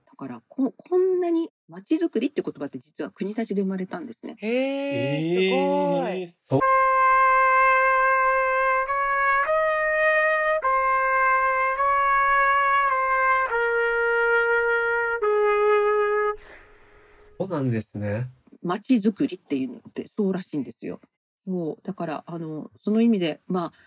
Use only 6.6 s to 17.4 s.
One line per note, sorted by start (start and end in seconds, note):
6.60 8.87 C5
8.87 9.44 C#5
9.45 10.61 D#5
10.63 11.76 C5
11.76 12.90 C#5
12.90 13.48 C5
13.50 15.21 A#4
15.21 16.37 G#4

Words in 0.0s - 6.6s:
だからこ、こんなに街づくりって言葉って実は国たちで生まれたんですね。へえ、すごい。